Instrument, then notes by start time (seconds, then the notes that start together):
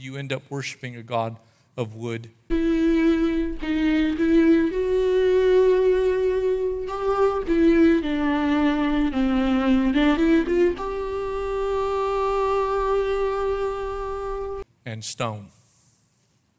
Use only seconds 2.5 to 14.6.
viola
2.50 E4
3.62 D#4
4.17 E4
4.71 F#4
6.87 G4
7.47 E4
8.02 D4
9.12 C4
9.94 D4
10.16 E4
10.47 F4
10.77 G4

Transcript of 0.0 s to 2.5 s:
you end up worshiping a God of wood